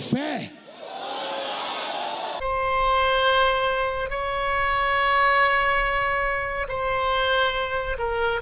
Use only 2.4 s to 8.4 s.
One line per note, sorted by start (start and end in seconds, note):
2.40 4.09 C5
4.09 6.67 C#5
6.68 7.96 C5
7.98 8.41 A#4